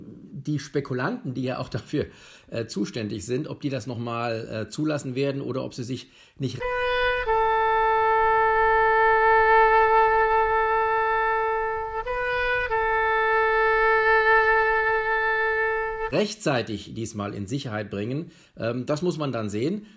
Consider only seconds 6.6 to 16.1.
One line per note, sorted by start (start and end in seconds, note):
6.60 7.26 B4
7.26 12.03 A4
12.05 12.69 B4
12.69 16.10 A4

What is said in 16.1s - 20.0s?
rechtzeitig diesmal in Sicherheit bringen. Ähm, das muss man dann sehen.